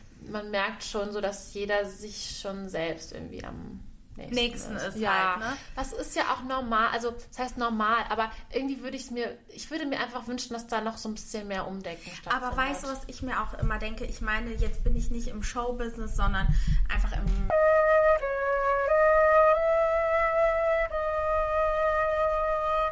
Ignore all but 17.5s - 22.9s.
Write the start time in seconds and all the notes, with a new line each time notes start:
17.50 D#5
18.20 C#5
18.88 D#5
19.53 E5
20.90 D#5